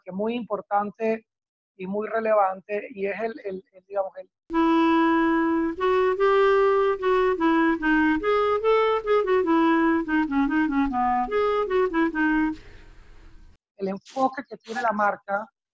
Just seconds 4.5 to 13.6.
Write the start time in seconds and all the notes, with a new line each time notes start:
4.50 E4
5.77 F#4
6.16 G4
6.98 F#4
7.36 E4
7.78 D#4
8.19 G#4
8.60 A4
9.04 G#4
9.24 F#4
9.43 E4
10.04 D#4
10.27 C#4
10.47 D#4
10.67 C#4
10.89 B3
11.28 G#4
11.67 F#4
11.90 E4
12.10 D#4